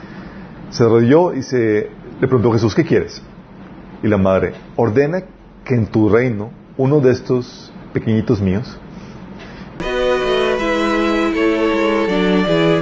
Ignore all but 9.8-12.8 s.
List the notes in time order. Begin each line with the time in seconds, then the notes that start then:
9.80 B3 F#4 B4 D#5
10.23 A3
10.58 G#3 E4 E5
11.33 A3 A4 C#5
11.72 G#3
12.07 F#3 D4 D5
12.46 E3 E4 G#4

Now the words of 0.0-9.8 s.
Se arrodilló y le preguntó a Jesús, ¿qué quieres? Y la madre, ordena que en tu reino uno de estos pequeñitos míos,